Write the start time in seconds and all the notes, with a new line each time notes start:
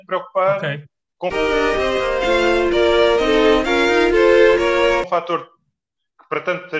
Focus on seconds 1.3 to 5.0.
1.30 D#4 G4 A#4 D#5
1.51 D4
1.77 C4 C5
1.99 A#3
2.19 A3 F4 F5
2.71 A#3 A#4 D5
3.18 C4 D#4 D#5
3.26 A4
3.64 C#4 F4 A#4 F5
3.88 D#4
4.10 F4 A4 C5
4.57 A#3 A#4 C#5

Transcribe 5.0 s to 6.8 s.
um fator que para tanta